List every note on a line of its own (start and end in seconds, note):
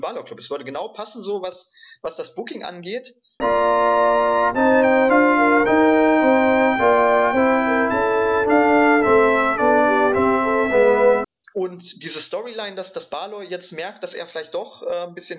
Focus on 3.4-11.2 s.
3.40 4.53 A#3
3.40 4.54 F4
3.40 4.52 D5
3.40 4.53 A#5
4.54 5.08 C4
4.54 5.09 D#4
4.54 5.38 C5
4.54 4.82 A5
4.82 5.10 G5
5.08 5.64 D4
5.08 5.65 F4
5.08 5.65 F5
5.38 6.18 A#4
5.65 6.78 D#4
5.65 6.22 D#4
5.65 7.89 G5
6.18 6.78 C4
6.18 6.74 C5
6.78 7.33 A#3
6.78 7.34 F4
6.78 7.32 D5
7.32 7.89 C4
7.32 8.44 E4
7.32 7.60 C5
7.66 7.90 A#4
7.90 8.47 C#4
7.90 9.86 A4
7.90 8.46 A5
8.44 9.01 D4
8.44 9.05 D4
8.44 9.02 F5
9.02 9.60 A3
9.02 9.56 C4
9.02 9.57 E5
9.56 10.16 B3
9.56 10.12 D4
9.56 10.13 D5
9.86 10.42 G4
10.13 10.69 C4
10.13 10.71 C4
10.13 11.24 E5
10.43 10.69 A4
10.69 11.24 G#3
10.69 11.24 B3
10.69 11.24 B4